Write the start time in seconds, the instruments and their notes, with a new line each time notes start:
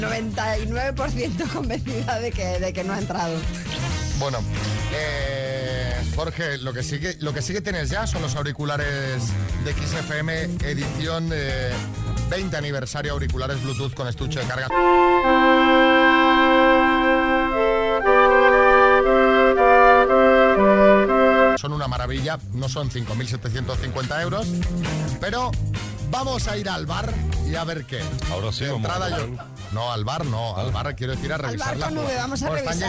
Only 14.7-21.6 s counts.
14.70 clarinet F4, bassoon F4, oboe C5, flute A5
15.22 bassoon C4, clarinet E4, flute G5
17.51 clarinet A4, flute E5
17.99 bassoon B3, clarinet G4, oboe D5, flute G5
18.29 oboe C5
18.51 oboe D5
19.03 bassoon C4, oboe C5, flute E5
19.54 bassoon B3, oboe D5, flute F5
20.07 bassoon C4, oboe C5, flute E5
20.55 bassoon G3, oboe B4, flute D5
21.06 bassoon C4, oboe C5, flute E5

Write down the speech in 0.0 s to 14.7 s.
99% convencida de que, de que no ha entrado. Bueno, eh, Jorge, lo que, sí que, lo que sí que tienes ya son los auriculares de XFM edición eh, 20 aniversario auriculares Bluetooth con estuche de carga.